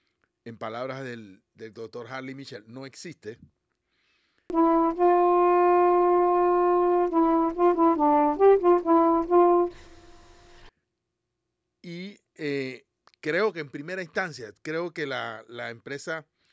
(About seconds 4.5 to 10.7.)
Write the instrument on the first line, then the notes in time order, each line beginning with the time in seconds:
saxophone
4.50 E4
4.94 F4
7.09 E4
7.54 F4
7.74 E4
7.96 D4
8.36 G4
8.58 F4
8.82 E4
9.26 F4